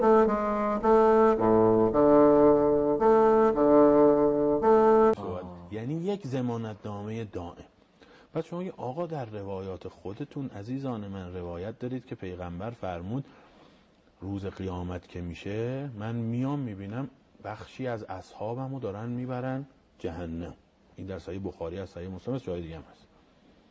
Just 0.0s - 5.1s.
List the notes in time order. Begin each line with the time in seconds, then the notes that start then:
0.00 A3
0.26 G#3
0.82 A3
1.37 A2
1.92 D3
2.99 A3
3.54 D3
4.60 A3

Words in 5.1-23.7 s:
صحبت. یعنی یک زمانت نامه دائم. بعد شما یه آقا در روایات خودتون عزیزان من روایت دارید که پیغمبر فرمود روز قیامت که میشه من میام می‌بینم بخشی از اصحابمو دارن می‌برن جهنم. این در صحیح بخاری از صحیح مسلم جای دیگه هم هست.